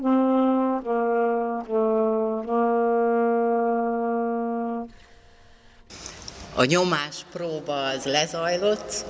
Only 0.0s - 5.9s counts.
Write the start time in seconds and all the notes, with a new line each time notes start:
0.00 C4
0.82 A#3
1.65 A3
2.44 A#3